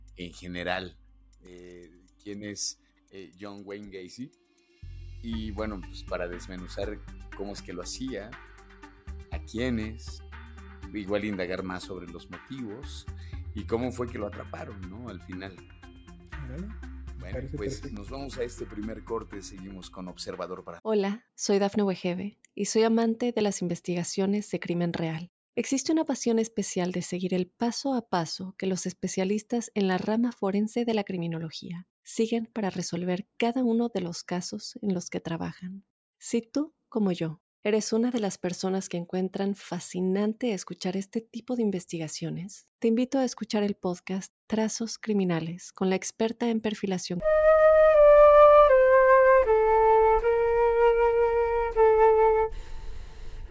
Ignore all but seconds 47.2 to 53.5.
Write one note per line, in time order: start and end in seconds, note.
47.20 47.95 D#5
47.95 48.68 D5
48.68 49.44 C5
49.45 50.21 A4
50.22 51.74 A#4
51.75 52.51 A4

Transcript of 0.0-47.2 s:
en general eh, quién es eh, John Wayne Gacy. Y bueno, pues para desmenuzar cómo es que lo hacía, a quiénes, igual indagar más sobre los motivos y cómo fue que lo atraparon, ¿no? Al final. Bueno, pues nos vamos a este primer corte, seguimos con Observador para... Hola, soy Dafne Wegebe y soy amante de las investigaciones de crimen real. Existe una pasión especial de seguir el paso a paso que los especialistas en la rama forense de la criminología siguen para resolver cada uno de los casos en los que trabajan. Si tú, como yo, eres una de las personas que encuentran fascinante escuchar este tipo de investigaciones, te invito a escuchar el podcast Trazos Criminales con la experta en perfilación